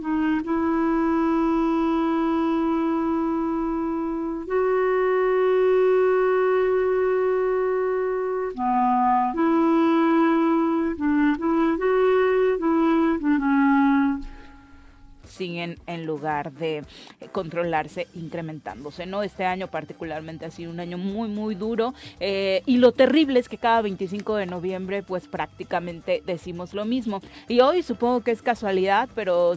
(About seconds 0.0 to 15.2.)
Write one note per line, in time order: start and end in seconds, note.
0.00 0.41 D#4
0.44 4.47 E4
4.47 8.52 F#4
8.54 9.34 B3
9.34 10.96 E4
10.96 11.36 D4
11.38 11.77 E4
11.77 12.58 F#4
12.58 13.19 E4
13.19 13.37 D4
13.37 14.19 C#4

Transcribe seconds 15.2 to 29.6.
siguen en lugar de eh, controlarse, incrementándose, ¿no? Este año particularmente ha sido un año muy, muy duro eh, y lo terrible es que cada 25 de noviembre pues prácticamente decimos lo mismo. Y hoy supongo que es casualidad, pero